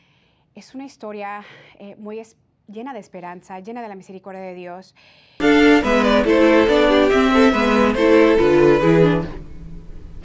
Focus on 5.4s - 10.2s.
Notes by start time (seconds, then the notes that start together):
5.40 D4 A4 F5
5.81 G#3 B3 B4 E5
6.03 D5
6.24 A3 E4 A4 C5
6.67 B3 D4 D5
6.88 G4
7.09 C4 E5
7.33 A4
7.52 G#3 B3 B4
7.94 A3 E4 A4 C5
8.37 D3 F4 B4
8.79 E3 E4 G#4
9.02 D4